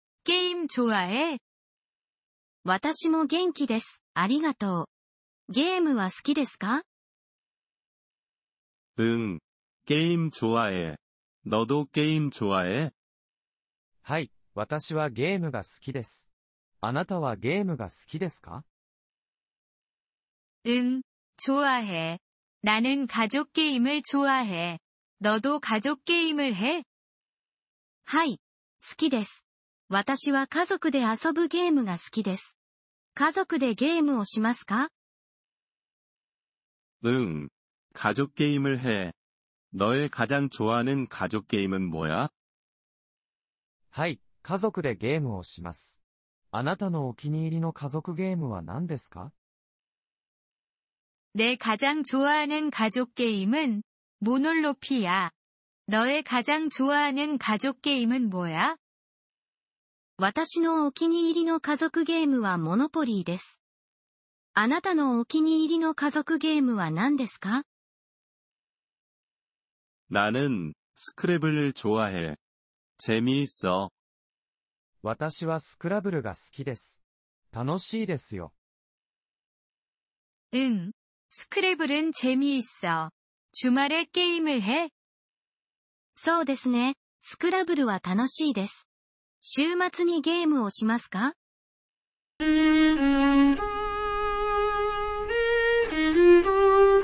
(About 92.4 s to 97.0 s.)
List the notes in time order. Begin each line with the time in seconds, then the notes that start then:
92.40 D#4
92.96 C#4
93.57 G#4
95.29 A#4
95.91 D#4
96.14 F4
96.44 G4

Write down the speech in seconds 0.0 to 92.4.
게임 좋아해? 私も元気です。ありがとう。ゲームは好きですか 응. 게임 좋아해. 너도 게임 좋아해? はい、私はゲームが好きです。あなたはゲームが好きですか 응, 좋아해. 나는 가족 게임을 좋아해. 너도 가족 게임을 해? はい。好きです。私は家族で遊ぶゲームが好きです。家族でゲームをしますか 응. 가족 게임을 해. 너의 가장 좋아하는 가족 게임은 뭐야? はい、家族でゲームをします。あなたのお気に入りの家族ゲームは何ですか 내 가장 좋아하는 가족 게임은 모놀로피야. 너의 가장 좋아하는 가족 게임은 뭐야? 私のお気に入りの家族ゲームはモノポリーです。あなたのお気に入りの家族ゲームは何ですか 나는 스크래블을 좋아해. 재미있어. 私はスクラブルが好きです。楽しいですよ。 응. 스크래블은 재미있어. 주말에 게임을 해? そうですね。スクラブルは楽しいです。週末にゲームをしますか